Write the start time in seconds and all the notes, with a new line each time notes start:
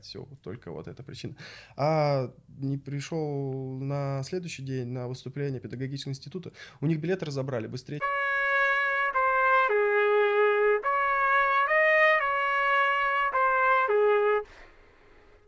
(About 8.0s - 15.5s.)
8.00 C#5
9.14 C5
9.69 G#4
10.83 C#5
11.67 D#5
12.20 C#5
13.32 C5
13.88 G#4